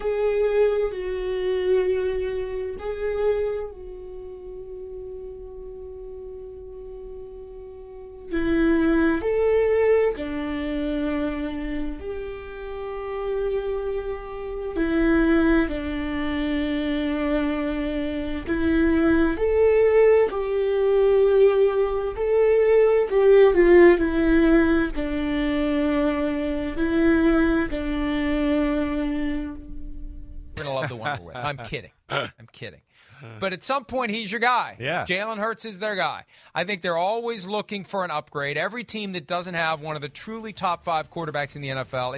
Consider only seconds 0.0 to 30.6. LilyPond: \new Staff \with { instrumentName = "viola" } { \time 4/4 \tempo 4 = 65 gis'4 fis'2 gis'4 | fis'1~ | fis'4 e'4 a'4 d'4~ | d'4 g'2. |
e'4 d'2. | e'4 a'4 g'2 | a'4 g'8 f'8 e'4 d'4~ | d'4 e'4 d'2 | }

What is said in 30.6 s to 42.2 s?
going to love the one we're with. I'm kidding. I'm kidding. But at some point, he's your guy. Yeah. Jalen Hurts is their guy. I think they're always looking for an upgrade. Every team that doesn't have one of the truly top five quarterbacks in the NFL